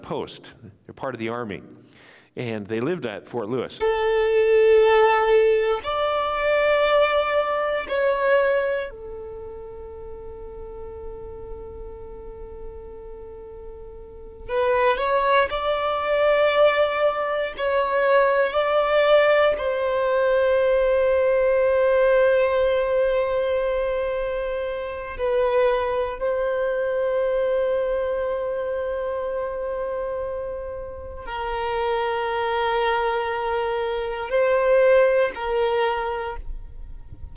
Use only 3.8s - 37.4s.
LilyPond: \new Staff \with { instrumentName = "violin" } { \time 4/4 \tempo 4 = 59 a'2 d''2 | cis''4 a'2.~ | a'2~ a'8 b'8 cis''8 d''8~ | d''4. cis''4 d''4 c''8~ |
c''1~ | c''4 b'4 c''2~ | c''2. ais'4~ | ais'2 c''4 ais'4 | }